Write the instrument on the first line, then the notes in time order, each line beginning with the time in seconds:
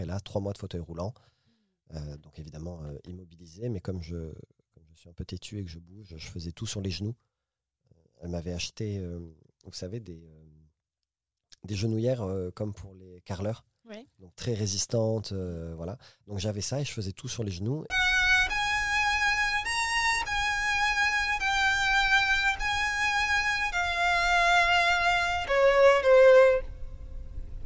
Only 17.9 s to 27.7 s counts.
violin
17.90 F#5
18.49 G#5
19.64 A#5
20.26 G#5
21.39 G5
22.59 G#5
23.72 F5
25.47 C#5
26.02 C5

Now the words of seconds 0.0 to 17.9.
Et là, trois mois de fauteuil roulant. donc évidemment immobilisé, mais comme je, comme je suis un peu têtu et que je bouge, je faisais tout sur les genoux. elle m'avait acheté, vous savez, des, des genouillères comme pour les carleurs. Donc très résistante, euh, voilà. Donc j'avais ça et je faisais tout sur les genoux.